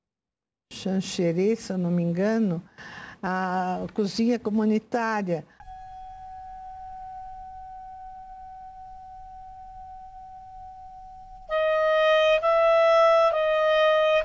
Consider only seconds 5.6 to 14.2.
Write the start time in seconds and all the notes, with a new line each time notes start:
5.60 F#5
11.48 D#5
12.41 E5
13.31 D#5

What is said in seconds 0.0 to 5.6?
Xanxerê, se eu não me engano, a cozinha comunitária,